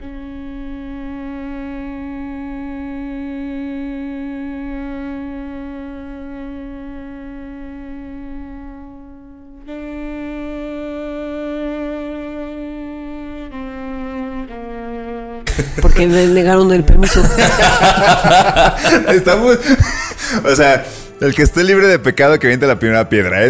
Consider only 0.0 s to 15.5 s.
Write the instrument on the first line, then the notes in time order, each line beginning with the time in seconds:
viola
0.00 C#4
9.66 D4
13.50 C4
14.48 A#3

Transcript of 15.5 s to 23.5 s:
Porque le negaron el permiso. Estamos. O sea, el que esté libre de pecado que viente la primera piedra, ¿eh?